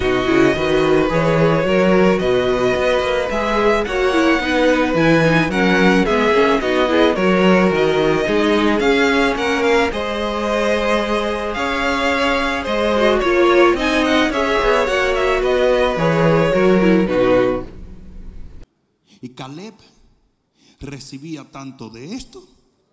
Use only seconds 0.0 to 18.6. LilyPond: <<
  \new Staff \with { instrumentName = "violin" } { \time 4/4 \tempo 4 = 109 dis''2 cis''2 | dis''2 e''4 fis''4~ | fis''4 gis''4 fis''4 e''4 | dis''4 cis''4 dis''2 |
f''4 fis''8 f''8 dis''2~ | dis''4 f''2 dis''4 | cis''4 gis''8 fis''8 e''4 fis''8 e''8 | dis''4 cis''2 b'4 | }
  \new Staff \with { instrumentName = "violin" } { \time 4/4 fis'4 b'2 ais'4 | b'2. cis''4 | b'2 ais'4 gis'4 | fis'8 gis'8 ais'2 gis'4~ |
gis'4 ais'4 c''2~ | c''4 cis''2 c''4 | cis''4 dis''4 cis''2 | b'2 ais'4 fis'4 | }
  \new Staff \with { instrumentName = "viola" } { \time 4/4 dis'8 e'8 fis'4 gis'4 fis'4~ | fis'2 gis'4 fis'8 e'8 | dis'4 e'8 dis'8 cis'4 b8 cis'8 | dis'8 e'8 fis'2 dis'4 |
cis'2 gis'2~ | gis'2.~ gis'8 fis'8 | f'4 dis'4 gis'4 fis'4~ | fis'4 gis'4 fis'8 e'8 dis'4 | }
  \new Staff \with { instrumentName = "cello" } { \time 4/4 b,8 cis8 dis4 e4 fis4 | b,4 b8 ais8 gis4 ais4 | b4 e4 fis4 gis8 ais8 | b4 fis4 dis4 gis4 |
cis'4 ais4 gis2~ | gis4 cis'2 gis4 | ais4 c'4 cis'8 b8 ais4 | b4 e4 fis4 b,4 | }
>>